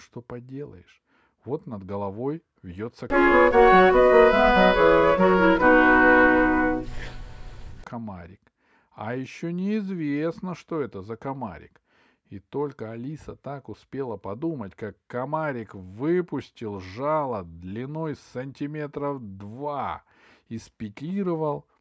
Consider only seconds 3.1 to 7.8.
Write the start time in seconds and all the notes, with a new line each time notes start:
3.10 C#4 F4 G#4 C#5
3.30 B3
3.51 A#3 F#4 C#5 F#5
3.71 F#3
3.91 B3 B4 D#5
4.11 A#3
4.31 G#3 B3 E5
4.54 F#3 D#5
4.72 E3 G#4 C#5
5.16 F#3 F#4 A#4
5.37 E4
5.57 B2 D#4 F#4 B4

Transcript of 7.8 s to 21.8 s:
комарик. А еще неизвестно, что это за комарик. И только Алиса так успела подумать, как комарик выпустил жало длиной сантиметров два и спикировал